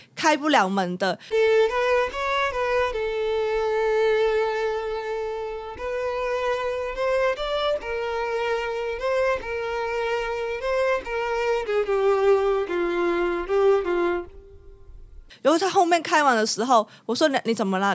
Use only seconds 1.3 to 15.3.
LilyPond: \new Staff \with { instrumentName = "violin" } { \time 4/4 \tempo 4 = 148 a'4 b'4 cis''4 b'4 | a'1~ | a'2. b'4~ | b'2 c''4 d''4 |
ais'2. c''4 | ais'2. c''4 | ais'4. gis'8 g'2 | f'2 g'4 f'4 | }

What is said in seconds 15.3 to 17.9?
然后他后面开完的时候，我说你你怎么了？